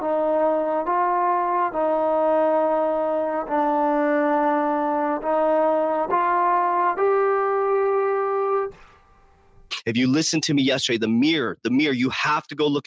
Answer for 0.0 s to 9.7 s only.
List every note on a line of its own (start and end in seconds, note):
0.00 0.85 D#4
0.85 1.72 F4
1.72 3.46 D#4
3.47 5.21 D4
5.22 6.09 D#4
6.10 6.96 F4
6.96 8.70 G4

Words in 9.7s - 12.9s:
If you listened to me yesterday, the mirror, the mirror, you have to go look